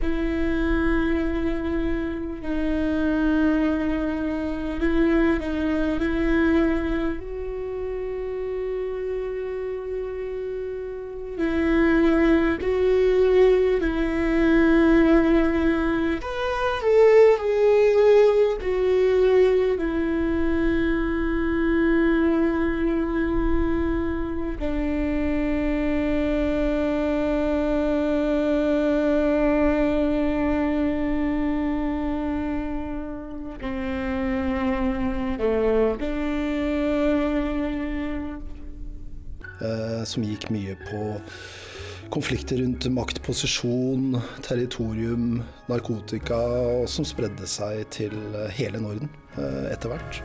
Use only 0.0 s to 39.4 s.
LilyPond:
\new Staff \with { instrumentName = "viola" } { \time 4/4 \tempo 4 = 50 e'2 dis'2 | e'8 dis'8 e'4 fis'2~ | fis'4. e'4 fis'4 e'8~ | e'4. b'8 a'8 gis'4 fis'8~ |
fis'8 e'2.~ e'8~ | e'8 d'2.~ d'8~ | d'1 | c'4. a8 d'2 | }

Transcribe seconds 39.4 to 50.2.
Eh, som gikk mye på konflikter rundt maktposisjon, territorium, narkotika, og som spredde seg til hele Norden eh, etter hvert.